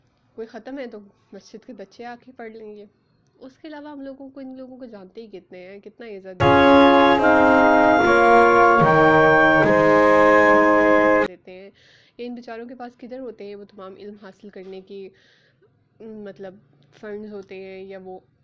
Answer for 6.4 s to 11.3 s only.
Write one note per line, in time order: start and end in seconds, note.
6.40 7.17 C#4
6.40 7.19 F4
6.40 8.00 G#4
6.40 7.20 C#5
7.17 7.98 C4
7.17 7.99 D#4
7.17 8.83 F5
7.99 8.80 A#3
7.99 8.80 F4
7.99 9.66 C#5
8.80 9.61 D#3
8.80 11.26 D#4
8.80 9.64 G5
9.63 11.26 G#3
9.63 11.26 C5
9.63 11.26 G#5